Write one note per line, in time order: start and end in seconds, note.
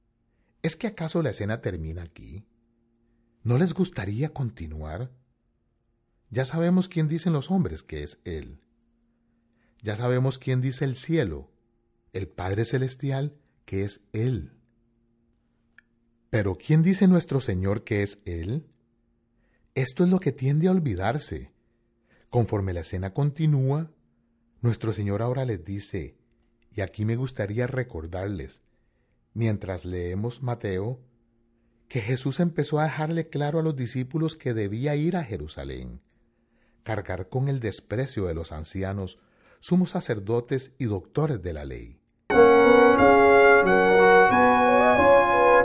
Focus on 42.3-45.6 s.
42.30 42.64 A#3
42.30 43.97 C#4
42.30 42.97 A#4
42.30 42.97 F#5
42.64 42.97 B3
42.97 43.63 C#4
42.97 43.64 G#4
42.97 43.64 F5
43.63 44.29 F#3
43.63 44.29 A#4
43.63 44.31 F#5
43.98 44.97 F#4
44.29 44.97 B3
44.29 44.62 B4
44.29 45.64 G#5
44.65 44.79 C#5
44.79 44.95 D#5
44.95 45.64 C#4
44.95 45.64 F4
44.95 45.29 C#5
45.32 45.64 B4